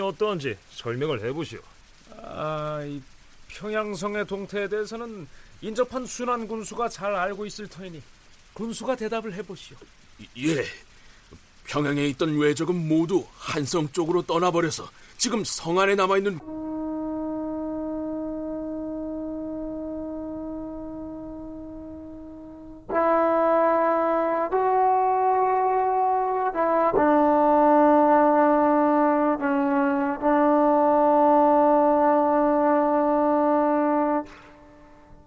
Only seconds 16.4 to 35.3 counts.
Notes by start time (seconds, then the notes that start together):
16.40 D#4
22.90 E4
24.51 F#4
26.54 E4
26.96 D4
29.39 C#4
30.20 D4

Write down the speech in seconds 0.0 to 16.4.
어떠한지 설명을 해보시오. 아, 이 평양성의 동태에 대해서는 인접한 순환 군수가 잘 알고 있을 터이니 군수가 대답을 해보시오. 예, 평양에 있던 외적은 모두 한성 쪽으로 떠나버려서 지금 성 안에 남아있는